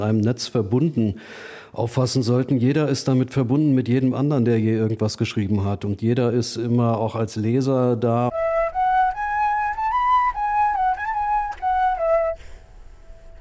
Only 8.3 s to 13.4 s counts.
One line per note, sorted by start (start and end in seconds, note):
8.30 8.71 E5
8.72 9.13 F#5
9.13 9.74 G#5
9.76 9.91 A5
9.91 10.31 B5
10.34 10.75 G#5
10.75 10.95 F#5
10.96 11.05 G#5
11.05 11.13 A5
11.13 11.54 G#5
11.59 11.97 F#5
11.97 12.38 E5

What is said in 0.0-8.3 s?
einem Netz verbunden auffassen sollten. Jeder ist damit verbunden mit jedem anderen, der je irgendwas geschrieben hat. Und jeder ist immer auch als Leser da